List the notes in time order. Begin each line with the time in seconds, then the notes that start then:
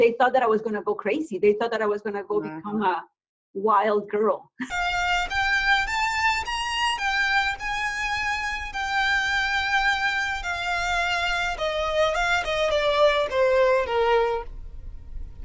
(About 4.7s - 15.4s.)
4.70 F5
5.30 G5
5.86 A5
6.45 A#5
6.98 G5
7.59 G#5
8.72 G5
10.42 F5
11.58 D#5
12.14 F5
12.44 D#5
12.70 D5
13.30 C5
13.86 A#4